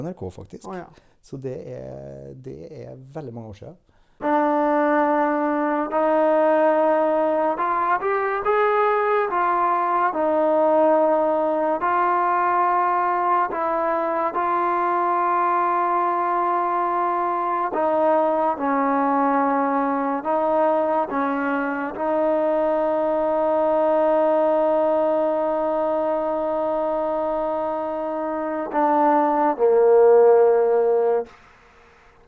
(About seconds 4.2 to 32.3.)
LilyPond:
\new Staff \with { instrumentName = "trombone" } { \time 4/4 \tempo 4 = 71 d'2 dis'2 | f'8 g'8 gis'4 f'4 dis'4~ | dis'4 f'2 e'4 | f'1 |
dis'4 cis'2 dis'4 | cis'4 dis'2.~ | dis'1~ | dis'4 d'4 ais2 | }